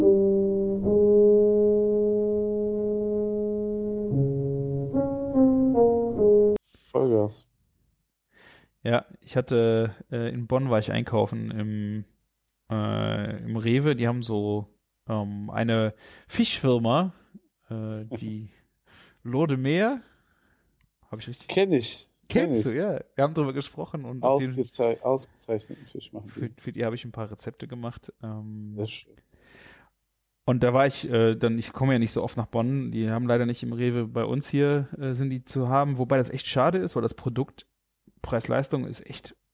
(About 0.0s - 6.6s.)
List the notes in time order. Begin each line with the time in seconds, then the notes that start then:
0.00 G3
0.84 G#3
4.11 C#3
4.93 C#4
5.33 C4
5.74 A#3
6.16 G#3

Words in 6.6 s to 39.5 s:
Vollgas. Ja, ich hatte äh, in Bonn war ich einkaufen im äh, im Rewe. Die haben so ähm, eine Fischfirma, äh, die Lode Meer. Habe ich richtig? Kenn ich. Kenn Kennst du? Ja, wir haben drüber gesprochen und Ausgezei ausgezeichneten Fisch machen für, die. für die habe ich ein paar Rezepte gemacht. Ähm, Das schön. Und da war ich äh, dann, ich komme ja nicht so oft nach Bonn, die haben leider nicht im Rewe bei uns hier, äh, sind die zu haben, wobei das echt schade ist, weil das Produkt, Preis-Leistung ist echt